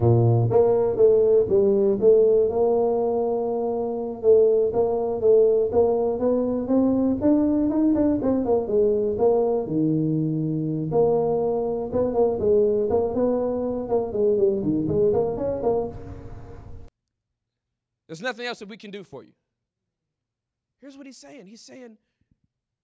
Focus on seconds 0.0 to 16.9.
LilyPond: \new Staff \with { instrumentName = "tuba" } { \time 4/4 \tempo 4 = 121 ais,4 ais4 a4 g4 | a4 ais2.~ | ais8 a4 ais4 a4 ais8~ | ais8 b4 c'4 d'4 dis'8 |
d'8 c'8 ais8 gis4 ais4 dis8~ | dis2 ais2 | b8 ais8 gis4 ais8 b4. | ais8 gis8 g8 dis8 gis8 ais8 cis'8 ais8 | }